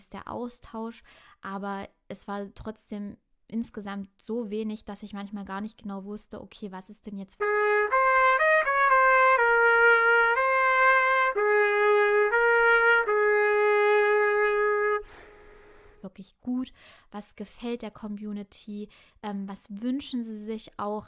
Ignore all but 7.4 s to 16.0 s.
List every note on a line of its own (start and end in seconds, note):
7.40 7.89 G#4
7.91 8.38 C5
8.38 8.63 D#5
8.65 8.89 C#5
8.89 9.37 C5
9.37 10.35 A#4
10.35 11.34 C5
11.35 12.31 G#4
12.31 13.05 A#4
13.06 15.03 G#4